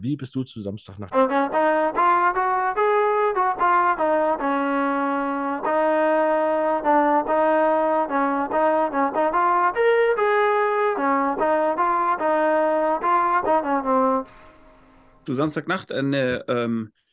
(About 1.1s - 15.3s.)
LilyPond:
\new Staff \with { instrumentName = "trombone" } { \time 4/4 \tempo 4 = 146 c'8 cis'8 dis'4 f'4 fis'4 | gis'4. fis'8 f'4 dis'4 | cis'2. dis'4~ | dis'2 d'4 dis'4~ |
dis'4 cis'4 dis'4 cis'8 dis'8 | f'4 ais'4 gis'2 | cis'4 dis'4 f'4 dis'4~ | dis'4 f'4 dis'8 cis'8 c'4 | }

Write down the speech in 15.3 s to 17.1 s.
Zu Samstagnacht eine ähm,